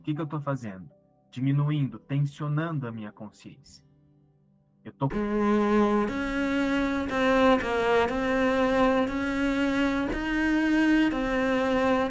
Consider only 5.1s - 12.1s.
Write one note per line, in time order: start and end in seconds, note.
5.13 6.08 G#3
6.08 7.08 C#4
7.09 7.59 C4
7.61 8.09 A#3
8.09 9.08 C4
9.08 10.07 C#4
10.13 11.11 D#4
11.11 12.10 C4